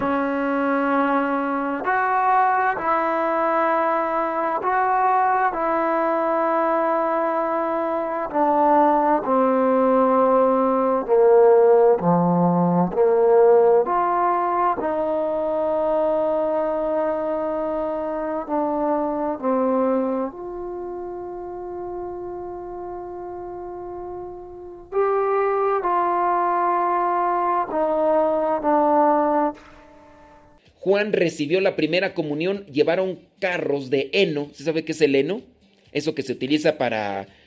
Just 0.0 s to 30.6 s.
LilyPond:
\new Staff \with { instrumentName = "trombone" } { \time 4/4 \tempo 4 = 65 cis'2 fis'4 e'4~ | e'4 fis'4 e'2~ | e'4 d'4 c'2 | ais4 f4 ais4 f'4 |
dis'1 | d'4 c'4 f'2~ | f'2. g'4 | f'2 dis'4 d'4 | }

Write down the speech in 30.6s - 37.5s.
Juan recibió la primera comunión, llevaron carros de heno. ¿Se sabe qué es el heno? Eso que se utiliza para